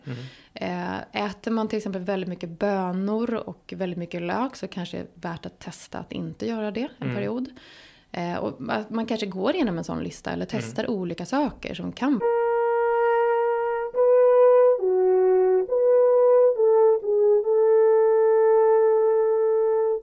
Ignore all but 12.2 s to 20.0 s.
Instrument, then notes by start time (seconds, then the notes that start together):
horn
12.20 A#4
13.94 B4
14.78 F#4
15.68 B4
16.55 A4
17.02 G#4
17.43 A4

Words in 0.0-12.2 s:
Mm. Eh, Äter man till exempel väldigt mycket bönor och väldigt mycket lök så kanske det är värt att testa att inte göra det en Mm. period. Eh, och man kanske går igenom en sån lista eller testar olika saker som kan